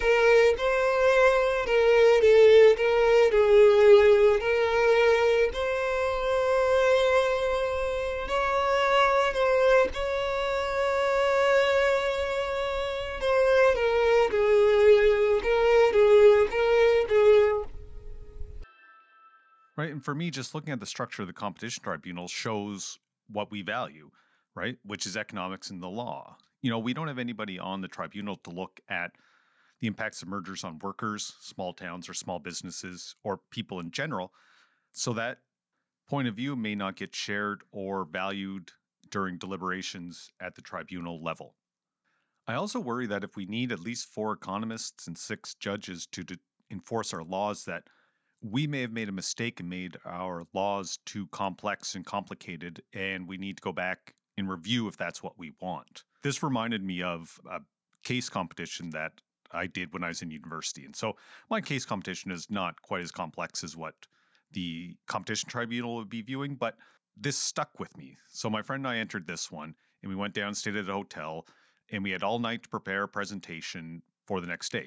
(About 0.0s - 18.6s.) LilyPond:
\new Staff \with { instrumentName = "violin" } { \time 4/4 \tempo 4 = 109 ais'4 c''2 ais'4 | a'4 ais'4 gis'2 | ais'2 c''2~ | c''2. cis''4~ |
cis''4 c''4 cis''2~ | cis''1 | c''4 ais'4 gis'2 | ais'4 gis'4 ais'4 gis'4 | }